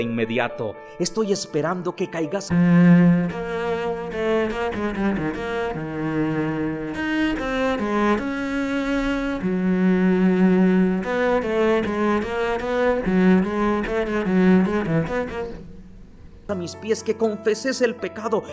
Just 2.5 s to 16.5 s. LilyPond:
\new Staff \with { instrumentName = "cello" } { \time 4/4 \tempo 4 = 148 f2 ais2 | a4 ais8 gis8 g8 dis8 ais4 | dis2. dis'4 | c'4 gis4 cis'2~ |
cis'4 fis2.~ | fis4 b4 a4 gis4 | ais4 b4 fis4 gis4 | a8 gis8 fis4 gis8 e8 b8 ais8 | }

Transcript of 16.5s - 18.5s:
a mis pies, que confeses el pecado